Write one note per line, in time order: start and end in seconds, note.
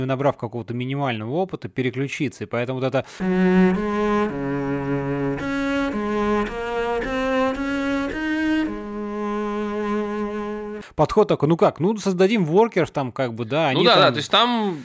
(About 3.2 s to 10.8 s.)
3.20 3.75 F#3
3.75 4.29 G#3
4.29 5.38 C#3
5.39 5.92 C#4
5.92 6.47 G#3
6.47 7.02 A#3
7.04 7.55 C4
7.55 8.09 C#4
8.12 8.66 D#4
8.66 10.81 G#3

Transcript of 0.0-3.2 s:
набрав какого-то минимального опыта, переключиться. И поэтому вот это